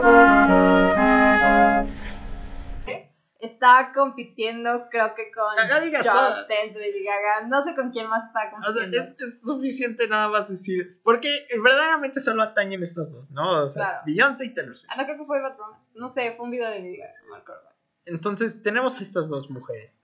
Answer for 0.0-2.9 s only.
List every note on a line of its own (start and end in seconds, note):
0.00 0.26 A#3
0.00 0.93 C#4
0.00 0.46 F4
0.00 0.47 F5
0.27 0.46 G#3
0.46 0.92 F#3
0.46 0.94 A#4
0.46 1.38 D#5
0.94 1.39 G#3
0.94 1.39 C4
0.94 1.87 G#4
1.39 1.85 C#3
1.39 1.85 G#3
1.39 1.84 F5